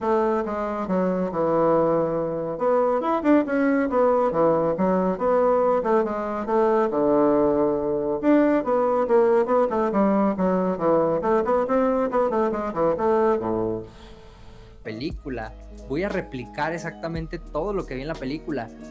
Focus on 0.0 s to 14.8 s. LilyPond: \new Staff \with { instrumentName = "bassoon" } { \time 4/4 \tempo 4 = 139 a4 gis4 fis4 e4~ | e2 b4 e'8 d'8 | cis'4 b4 e4 fis4 | b4. a8 gis4 a4 |
d2. d'4 | b4 ais4 b8 a8 g4 | fis4 e4 a8 b8 c'4 | b8 a8 gis8 e8 a4 a,4 | }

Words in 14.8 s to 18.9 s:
película, voy a replicar exactamente todo lo que vi en la película.